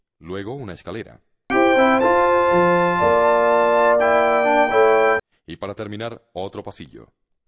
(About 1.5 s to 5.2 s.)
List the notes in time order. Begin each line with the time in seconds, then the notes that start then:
1.50 E4 G4 C5 G5
1.75 C4 E4
2.00 F4 A5
2.51 F3
2.99 A#3 D5
3.99 E4 G5
4.43 D4
4.69 A3 E4 C#5